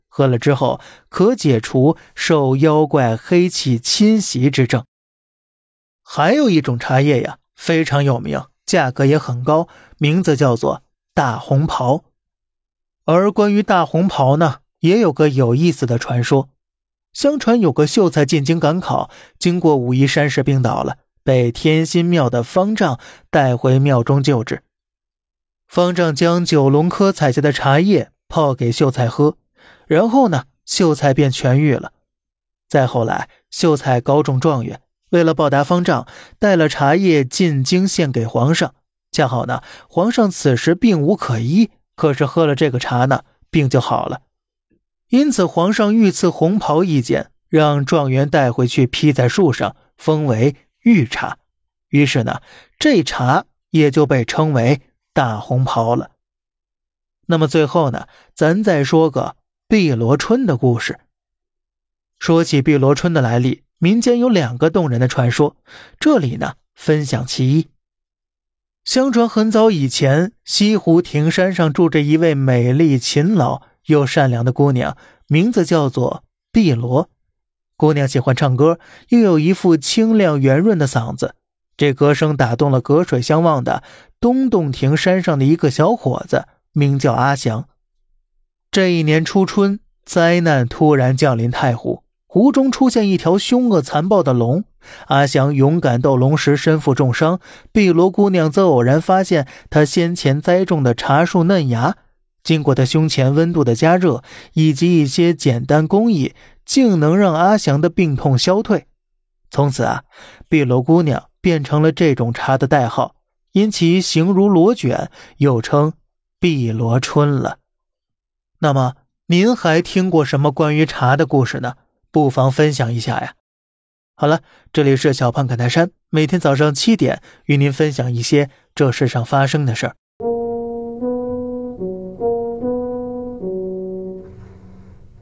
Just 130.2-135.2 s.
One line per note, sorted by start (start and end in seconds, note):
130.20 131.00 A#3
131.00 131.78 B3
131.78 132.18 F#3
132.19 132.59 A#3
132.61 133.40 B3
133.40 134.20 F#3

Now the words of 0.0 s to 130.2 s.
喝了之后，可解除受妖怪黑气侵袭之症。还有一种茶叶呀，非常有名，价格也很高，名字叫做大红袍。而关于大红袍呢，也有个有意思的传说。相传有个秀才进京赶考，经过武夷山时病倒了，被天心庙的方丈带回庙中救治。方丈将九龙科采下的茶叶泡给秀才喝。然后呢，秀才便痊愈了。再后来，秀才高中状元，为了报答方丈，带了茶叶进京献给皇上。恰好呢，皇上此时病无可医，可是喝了这个茶呢，病就好了。因此，皇上御赐红袍一件，让状元带回去披在树上，封为御茶。于是呢，这茶也就被称为大红袍了。那么最后呢，咱再说个。碧螺春的故事。说起碧螺春的来历，民间有两个动人的传说，这里呢分享其一。相传很早以前，西湖亭山上住着一位美丽、勤劳又善良的姑娘，名字叫做碧螺。姑娘喜欢唱歌，又有一副清亮圆润的嗓子，这歌声打动了隔水相望的东洞庭山上的一个小伙子，名叫阿祥。这一年初春，灾难突然降临太湖，湖中出现一条凶恶残暴的龙。阿祥勇敢斗龙时身负重伤，碧罗姑娘则偶然发现他先前栽种的茶树嫩芽。经过他胸前温度的加热以及一些简单工艺，竟能让阿祥的病痛消退。从此啊，碧螺姑娘变成了这种茶的代号，因其形如罗卷，又称碧螺春了。那么您还听过什么关于茶的故事呢？不妨分享一下呀。好了，这里是小胖侃大山，每天早上七点与您分享一些这世上发生的事儿。